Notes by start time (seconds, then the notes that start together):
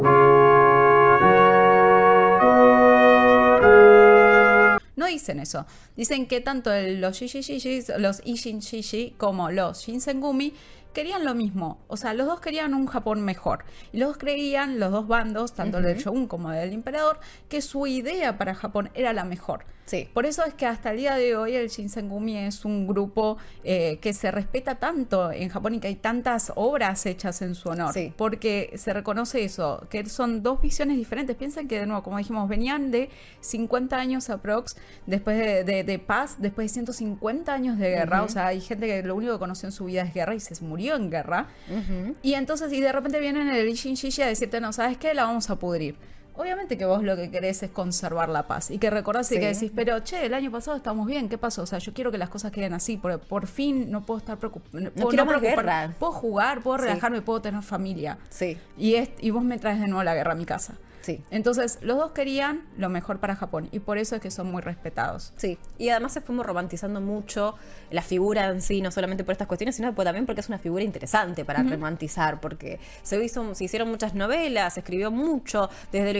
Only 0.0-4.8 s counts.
0.00 C#3 F4 G#4 C#5
1.20 F#3 F#4 A#4
2.39 B3 B4 D#5
3.61 G#3 G#4 F5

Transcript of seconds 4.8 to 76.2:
no dicen eso. Dicen que tanto los los Ishin como los Shinsengumi querían lo mismo. O sea, los dos querían un Japón mejor. Y los dos creían, los dos bandos, tanto el del shogun como el del emperador, que su idea para Japón era la mejor. Sí. Por eso es que hasta el día de hoy el Shinsengumi es un grupo eh, que se respeta tanto en Japón y que hay tantas obras hechas en su honor. Sí. Porque se reconoce eso, que son dos visiones diferentes. Piensen que, de nuevo, como dijimos, venían de 50 años aprox, después de, paz, después de 150 años de guerra. O sea, hay gente que lo único que conoció en su vida es guerra y se murió en guerra. Y entonces, y de repente vienen el Ishin a decirte, no, ¿sabes qué? La vamos a pudrir. Obviamente que vos lo que querés es conservar la paz y que recordás y que decís, pero che, el año pasado estamos bien, ¿qué pasó? O sea, yo quiero que las cosas queden así, porque por fin no puedo estar preocupado. No, quiero más guerra. Puedo jugar, puedo relajarme, puedo tener familia. Sí. Y, es, y vos me traes de nuevo la guerra a mi casa. Sí. Entonces, los dos querían lo mejor para Japón y por eso es que son muy respetados. Sí, y además se fuimos romantizando mucho la figura en sí, no solamente por estas cuestiones, sino también porque es una figura interesante para romantizar, porque se, hizo, se hicieron muchas novelas, se escribió mucho desde lo